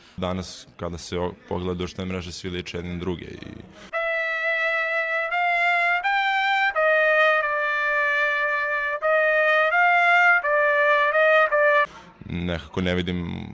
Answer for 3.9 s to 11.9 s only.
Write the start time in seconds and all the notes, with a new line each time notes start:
3.92 E5
5.31 F5
6.03 G5
6.74 D#5
7.41 D5
9.01 D#5
9.71 F5
10.42 D5
11.12 D#5
11.50 D5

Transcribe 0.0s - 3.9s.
Danas kada se pogleda društvene mreže svi liče jedni druge i